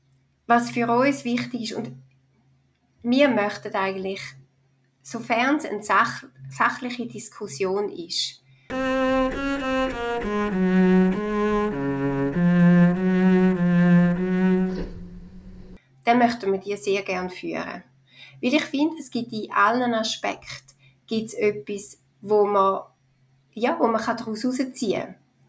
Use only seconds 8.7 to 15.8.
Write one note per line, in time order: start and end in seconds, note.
8.70 9.31 C4
9.34 9.60 C#4
9.60 9.90 C4
9.90 10.21 A#3
10.23 10.51 G#3
10.51 11.12 F#3
11.14 11.72 G#3
11.72 12.32 C#3
12.34 12.95 F3
12.95 13.55 F#3
13.55 14.16 F3
14.16 14.77 F#3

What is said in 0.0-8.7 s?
was für uns wichtig ist. Und wir möchten eigentlich, sofern es eine sach sachliche Diskussion ist,